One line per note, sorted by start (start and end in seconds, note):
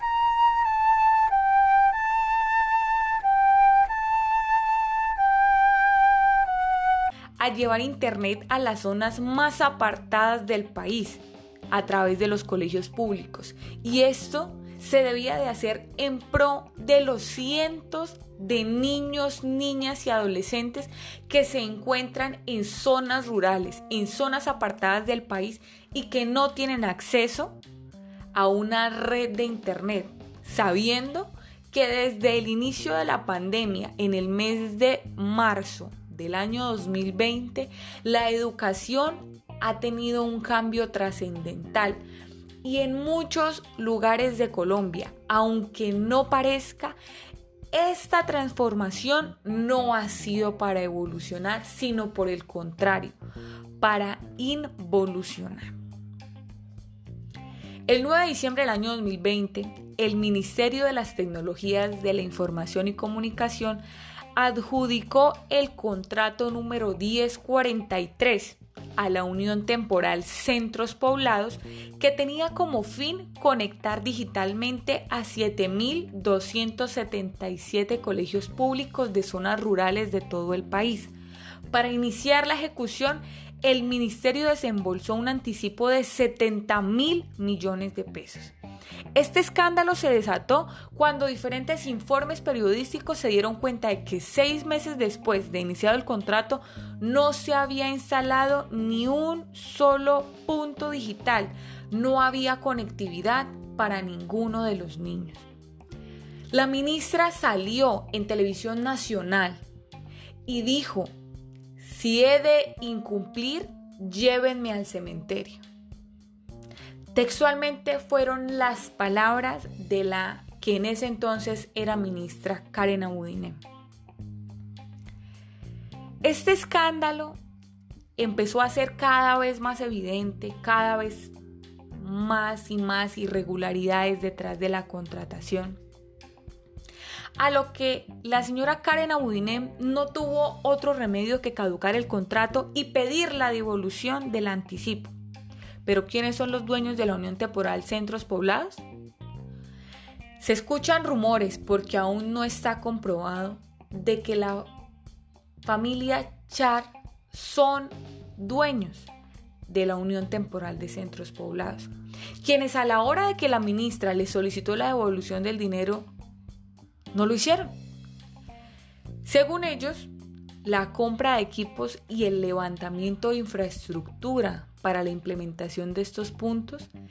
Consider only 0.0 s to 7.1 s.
0.00 0.64 A#5
0.64 1.29 A5
1.30 1.91 G5
1.91 3.21 A5
3.22 3.87 G5
3.88 5.17 A5
5.17 6.45 G5
6.45 7.09 F#5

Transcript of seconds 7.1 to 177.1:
a llevar Internet a las zonas más apartadas del país a través de los colegios públicos. Y esto se debía de hacer en pro de los cientos de niños, niñas y adolescentes que se encuentran en zonas rurales, en zonas apartadas del país y que no tienen acceso a una red de Internet, sabiendo que desde el inicio de la pandemia, en el mes de marzo del año 2020, la educación ha tenido un cambio trascendental y en muchos lugares de Colombia, aunque no parezca, esta transformación no ha sido para evolucionar, sino por el contrario, para involucionar. El 9 de diciembre del año 2020, el Ministerio de las Tecnologías de la Información y Comunicación adjudicó el contrato número 1043 a la Unión Temporal Centros Poblados que tenía como fin conectar digitalmente a 7.277 colegios públicos de zonas rurales de todo el país. Para iniciar la ejecución, el ministerio desembolsó un anticipo de 70 mil millones de pesos. Este escándalo se desató cuando diferentes informes periodísticos se dieron cuenta de que seis meses después de iniciado el contrato no se había instalado ni un solo punto digital, no había conectividad para ninguno de los niños. La ministra salió en televisión nacional y dijo, si he de incumplir, llévenme al cementerio. Textualmente fueron las palabras de la que en ese entonces era ministra Karen Abudine. Este escándalo empezó a ser cada vez más evidente, cada vez más y más irregularidades detrás de la contratación. A lo que la señora Karen Abudinem no tuvo otro remedio que caducar el contrato y pedir la devolución del anticipo. Pero ¿quiénes son los dueños de la Unión Temporal Centros Poblados? Se escuchan rumores porque aún no está comprobado de que la familia Char son dueños de la Unión Temporal de Centros Poblados, quienes a la hora de que la ministra les solicitó la devolución del dinero, no lo hicieron. Según ellos, la compra de equipos y el levantamiento de infraestructura para la implementación de estos puntos